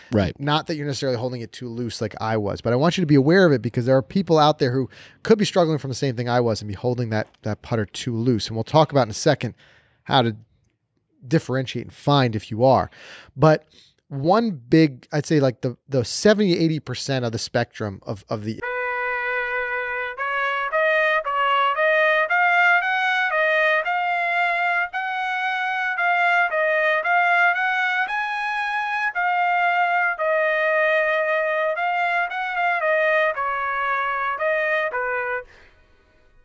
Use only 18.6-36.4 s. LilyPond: \new Staff \with { instrumentName = "trumpet" } { \time 4/4 \tempo 4 = 114 b'2. cis''4 | dis''4 cis''4 dis''4 f''4 | fis''4 dis''4 f''2 | fis''2 f''4 dis''4 |
f''4 fis''4 gis''2 | f''2 dis''2~ | dis''4 f''4 fis''8 f''8 dis''4 | cis''2 dis''4 b'4 | }